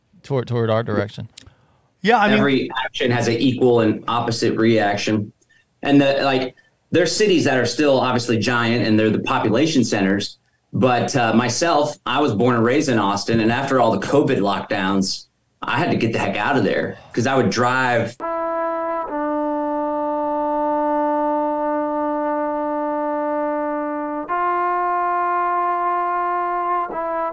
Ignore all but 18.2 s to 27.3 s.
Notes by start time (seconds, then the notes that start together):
18.20 E4
19.08 D4
24.28 F4
26.91 E4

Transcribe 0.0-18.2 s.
toward toward our direction. Yeah, I mean, every action has an equal and opposite reaction and the like there's cities that are still obviously giant and they're the population centers but uh, myself i was born and raised in austin and after all the covid lockdowns i had to get the heck out of there because i would drive